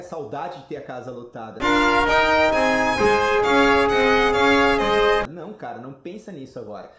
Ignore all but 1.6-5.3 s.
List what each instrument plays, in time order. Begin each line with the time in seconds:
1.60 double bass D4, trombone F4, oboe A#4, violin F5
2.05 double bass D#4, trombone D#4, violin G5
2.51 double bass C4, oboe G#4, violin G#5
2.96 double bass G#3, trombone G#4, oboe C5
3.42 double bass C#4, oboe C#5, violin F5
3.88 double bass C4, oboe D#5, violin F#5
4.32 double bass C#4, oboe C#5, violin F5
4.78 double bass G#3, oboe C5, violin D#5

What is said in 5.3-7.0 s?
Não, cara, não pensa nisso agora.